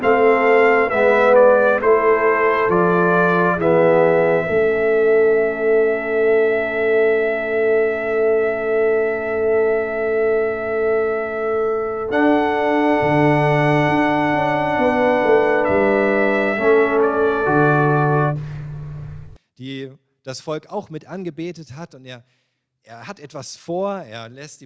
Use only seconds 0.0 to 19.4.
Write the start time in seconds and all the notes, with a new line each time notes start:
0.00 A3 C4 A4 F5
0.89 G#3 B3 B4 E5
1.35 D5
1.81 A3 E4 A4 C5
2.68 F3 F4 D5
3.54 E3 B3 G#4 E5
4.45 A3 C#4 A4
12.08 D4 F#5
13.01 D3
13.88 D4
14.32 C#4
14.77 B3 B4
15.23 A3
15.64 G3 E5
16.57 A3 C#4 A4
17.02 D5
17.45 D3 F#4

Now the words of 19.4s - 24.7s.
die das Volk auch mit angebetet hat. Und er, er hat etwas vor, er lässt die